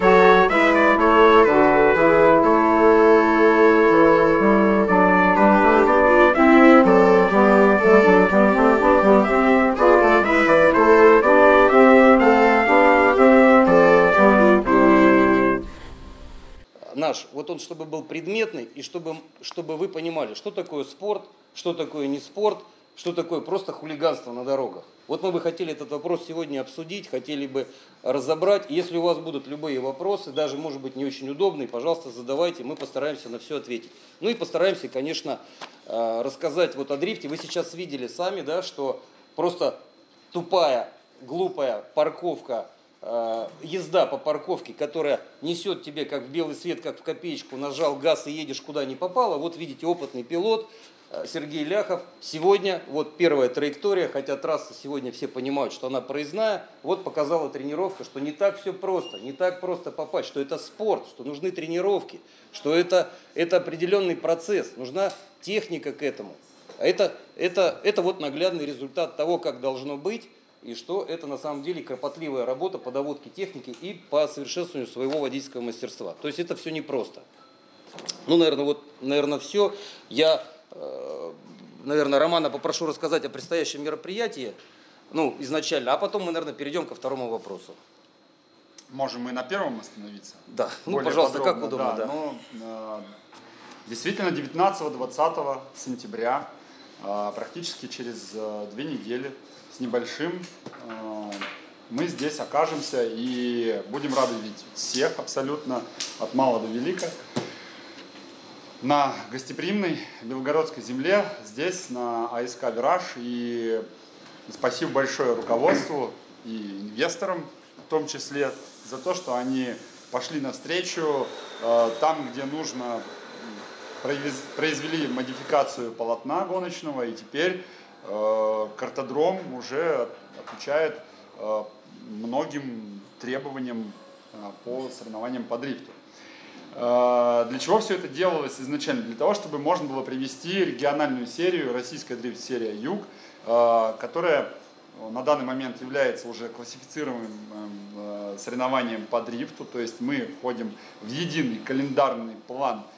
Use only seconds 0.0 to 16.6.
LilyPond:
<<
  \new Staff \with { instrumentName = "trumpet" } { \time 4/4 \tempo 4 = 123 cis''4 e''8 d''8 cis''4 b'4~ | b'4 cis''2.~ | cis''2 d''4 b'4 | d''4 e''4 d''2~ |
d''2. e''4 | d''4 e''8 d''8 c''4 d''4 | e''4 f''2 e''4 | d''2 c''2 | }
  \new Staff \with { instrumentName = "viola" } { \time 4/4 a'4 b'4 a'2 | gis'4 a'2.~ | a'2. g'4~ | g'8 f'8 e'4 a'4 g'4 |
a'4 g'2. | gis'8 a'8 b'4 a'4 g'4~ | g'4 a'4 g'2 | a'4 g'8 f'8 e'2 | }
  \new Staff \with { instrumentName = "saxophone" } { \time 4/4 fis'4 e'2 fis'4 | e'1~ | e'2 d'2~ | d'4 c'2 b4 |
a8 d'8 b8 c'8 d'8 b8 c'4 | f'4 e'2 d'4 | c'2 d'4 c'4~ | c'4 b4 g2 | }
  \new Staff \with { instrumentName = "bassoon" } { \time 4/4 fis4 gis4 a4 d4 | e4 a2. | e4 g4 fis4 g8 a8 | b4 c'4 fis4 g4 |
fis16 g16 fis8 g8 a8 b8 g8 c'4 | b8 a8 gis8 e8 a4 b4 | c'4 a4 b4 c'4 | f4 g4 c2 | }
>>